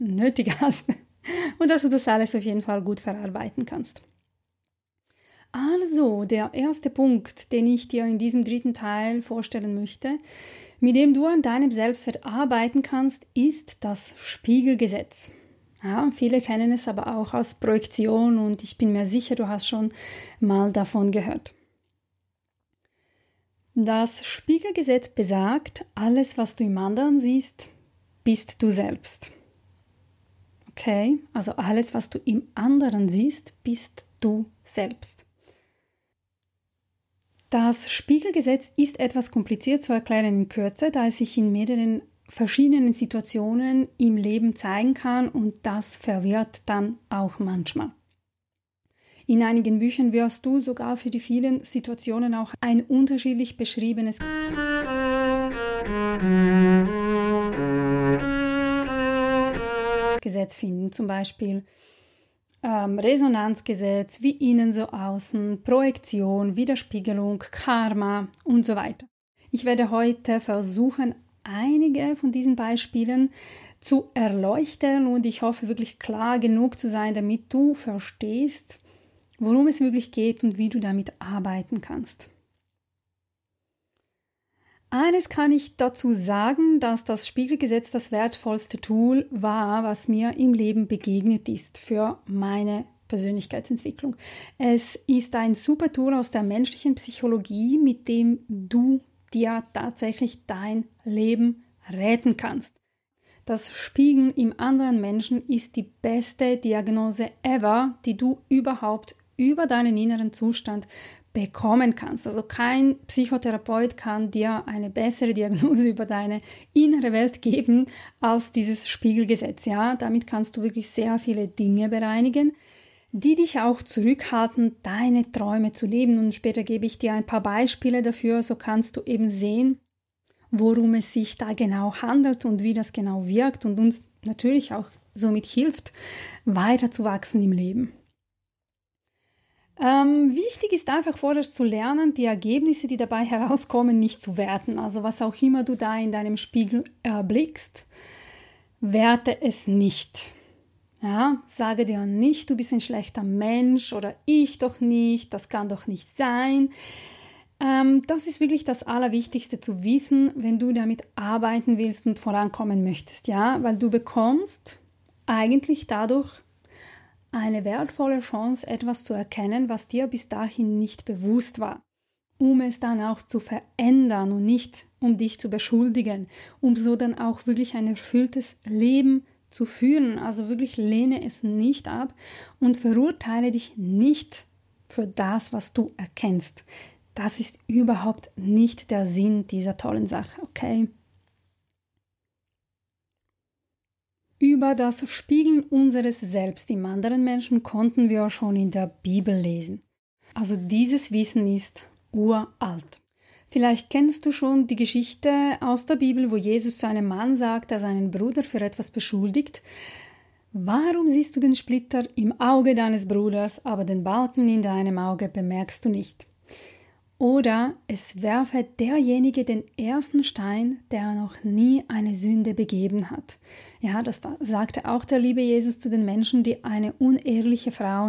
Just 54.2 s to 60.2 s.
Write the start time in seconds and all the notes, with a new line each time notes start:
54.20 D#4
54.54 D4
54.85 C4
55.52 A#3
55.86 G#3
56.20 F#3
56.85 G#3
57.55 C#3
58.19 C#4
58.86 C4
59.56 A#3